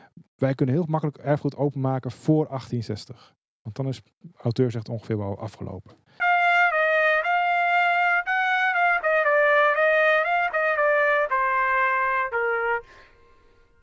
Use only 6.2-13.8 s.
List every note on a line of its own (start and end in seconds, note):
6.20 6.71 F5
6.71 7.22 D#5
7.23 8.25 F5
8.25 8.74 F#5
8.74 8.99 F5
9.02 9.24 D#5
9.24 9.75 D5
9.75 10.24 D#5
10.24 10.49 F5
10.52 10.76 D#5
10.76 11.27 D5
11.30 12.32 C5
12.32 12.82 A#4